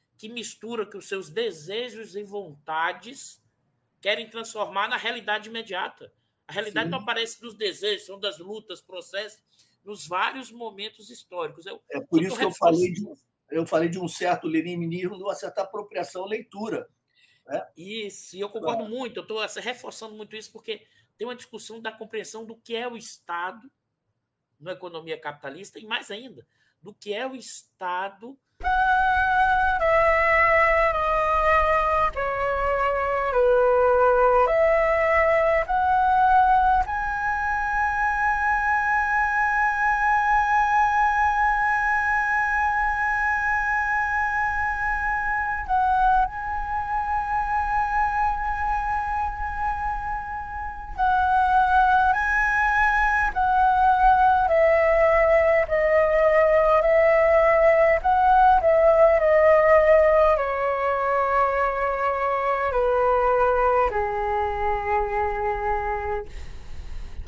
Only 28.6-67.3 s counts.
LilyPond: \new Staff \with { instrumentName = "flute" } { \time 4/4 \tempo 4 = 51 fis''4 e''4 dis''4 cis''4 | b'4 e''4 fis''4 gis''4~ | gis''1~ | gis''2~ gis''8 fis''8 gis''4~ |
gis''2. fis''4 | gis''4 fis''4 e''4 dis''4 | e''4 fis''8 e''8 dis''4 cis''4~ | cis''4 b'4 gis'2 | }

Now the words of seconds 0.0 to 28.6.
que mistura que os seus desejos e vontades querem transformar na realidade imediata. A realidade Sim. não aparece nos desejos, são das lutas, processos, nos vários momentos históricos. Eu, é por isso que eu falei, de, eu falei de um certo leninismo, de uma certa apropriação leitura. Né? Isso, e eu concordo claro. muito, eu estou reforçando muito isso, porque tem uma discussão da compreensão do que é o Estado na economia capitalista e, mais ainda, do que é o Estado